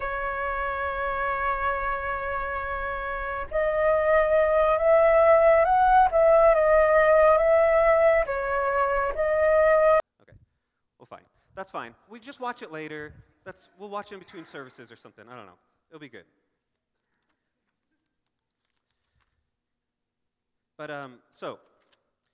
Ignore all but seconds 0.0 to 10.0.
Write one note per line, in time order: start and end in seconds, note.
0.00 3.47 C#5
3.50 4.77 D#5
4.77 5.64 E5
5.64 6.08 F#5
6.11 6.54 E5
6.54 7.37 D#5
7.37 8.24 E5
8.26 9.13 C#5
9.15 10.00 D#5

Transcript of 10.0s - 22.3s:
Okay. Well, fine. That's fine. We just watch it later. That's, we'll watch it in between services or something. I don't know. It'll be good. But um, so,